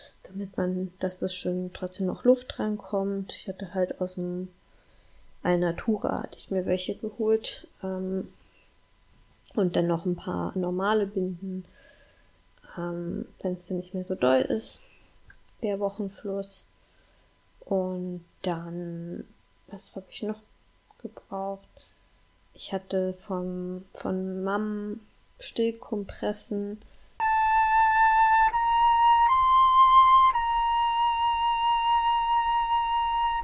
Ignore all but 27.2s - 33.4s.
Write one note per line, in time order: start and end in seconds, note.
27.20 28.49 A5
28.52 29.28 A#5
29.28 30.32 C6
30.33 33.43 A#5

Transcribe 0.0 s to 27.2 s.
damit man, dass das schön trotzdem noch Luft drankommt. Ich hatte halt aus dem Alnatura hatte ich mir welche geholt. Ähm, und dann noch ein paar normale Binden, ähm, wenn es dann nicht mehr so doll ist, der Wochenfluss. Und dann, was habe ich noch gebraucht? Ich hatte vom, von Mam Stillkompressen,